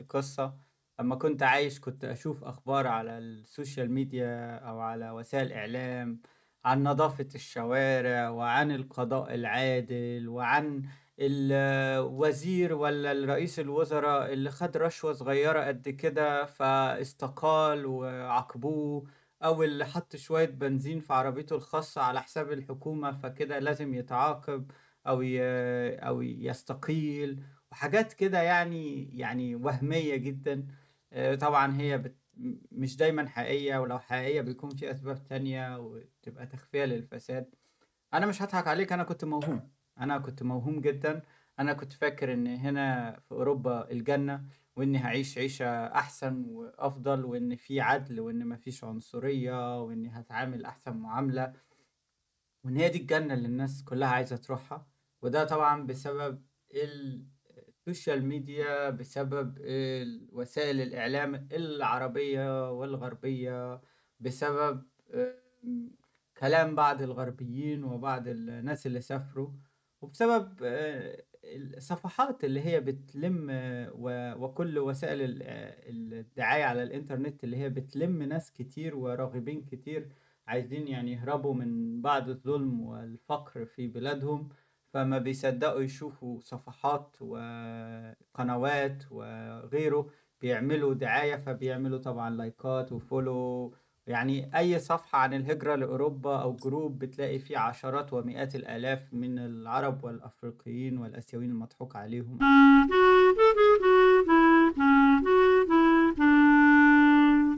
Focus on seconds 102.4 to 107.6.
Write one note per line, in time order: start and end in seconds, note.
102.40 102.87 C#4
102.88 103.35 F#4
103.35 103.54 A4
103.54 103.78 G#4
103.79 104.24 F#4
104.24 104.71 E4
104.76 105.22 C#4
105.22 105.66 F#4
105.66 106.13 E4
106.17 107.57 D4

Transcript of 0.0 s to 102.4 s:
القصة. لما كنت عايش كنت أشوف أخبار على ال social media أو على وسائل إعلام عن نظافة الشوارع وعن القضاء العادل وعن الوزير ولا الرئيس الوزراء اللي خد رشوة صغيرة قد كده فاستقال وعاقبوه أو اللي حط شوية بنزين في عربيته الخاصة على حساب الحكومة فكده لازم يتعاقب أو ي... أو يستقيل وحاجات كده يعني يعني وهمية جدا. آه، طبعا هي بت... مش دايما حقيقية ولو حقيقية بيكون في أسباب تانية وتبقى تخفية للفساد. أنا مش هضحك عليك أنا كنت موهوم. أنا كنت موهوم جدا. أنا كنت فاكر إن هنا في أوروبا الجنة وإني هعيش عيشة أحسن وأفضل وإن في عدل وإن مفيش عنصرية وإني هتعامل أحسن معاملة. وإن هي دي الجنة اللي الناس كلها عايزة تروحها. وده طبعا بسبب السوشيال ميديا بسبب وسائل الإعلام العربية والغربية بسبب آم، كلام بعض الغربيين وبعض الناس اللي سافروا. وبسبب آه، الصفحات اللي هي بتلم وكل وسائل آه، الدعاية على الإنترنت اللي هي بتلم ناس كتير وراغبين كتير عايزين يعني يهربوا من بعض الظلم والفقر في بلادهم فما بيصدقوا يشوفوا صفحات وقنوات وغيره بيعملوا دعاية فبيعملوا طبعا لايكات و follow يعني أي صفحة عن الهجرة لأوروبا أو group بتلاقي فيه عشرات ومئات الآلاف من العرب والأفريقيين والآسيويين المضحوك عليهم